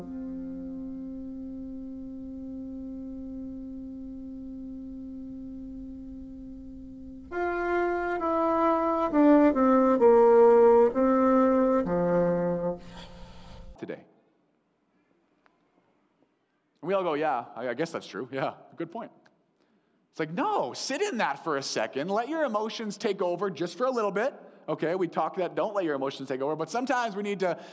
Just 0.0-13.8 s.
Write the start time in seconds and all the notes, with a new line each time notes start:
0.00 C4
7.31 F4
8.19 E4
9.11 D4
9.53 C4
9.99 A#3
10.93 C4
11.84 F3